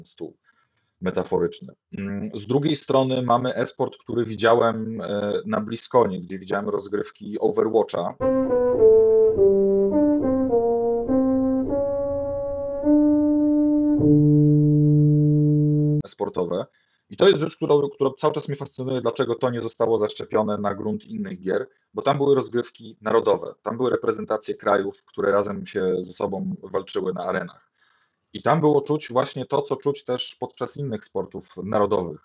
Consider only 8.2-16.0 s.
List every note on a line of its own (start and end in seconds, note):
8.20 8.48 C4
8.48 8.77 B3
8.77 9.35 A3
9.36 9.91 G3
9.91 10.20 D4
10.22 10.49 C4
10.49 11.06 A#3
11.07 11.65 C4
11.68 12.83 C#4
12.83 13.98 D4
13.99 16.01 D3